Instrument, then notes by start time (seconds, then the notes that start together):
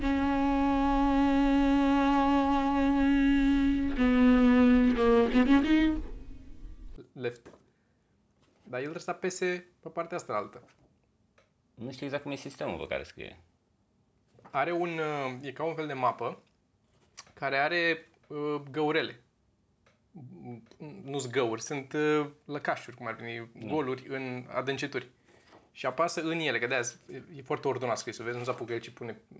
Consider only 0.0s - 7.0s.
viola
0.00 C#4
3.97 B3
4.96 A#3
5.33 B3
5.46 C#4
5.63 D#4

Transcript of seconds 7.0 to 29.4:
left. Dar el trebuie să apese pe partea asta altă. Nu știu exact cum e sistemul pe care scrie. Are un, uh, e ca un fel de mapă care are uh, găurele. Nu sunt găuri, sunt uh, lăcașuri, cum ar veni, goluri în adâncituri. Și apasă în ele, că de e foarte ordonat scrisul, vezi, nu se apucă el ce pune